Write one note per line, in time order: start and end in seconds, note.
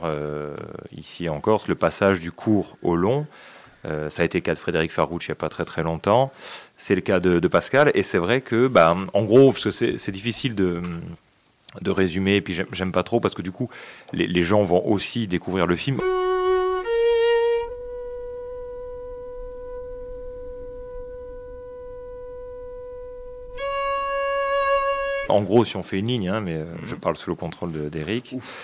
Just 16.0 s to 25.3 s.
16.00 16.83 F#4
16.83 17.67 A#4
17.67 23.57 B4
23.57 25.27 C#5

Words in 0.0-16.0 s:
euh, ici en Corse, le passage du court au long. Euh, ça a été le cas de Frédéric Farouche il n'y a pas très très longtemps. C'est le cas de, Pascal. Et c'est vrai que, bah, en gros, parce que c'est difficile de, de résumer, et puis j'aime- pas trop parce que du coup, les, les gens vont aussi découvrir le film.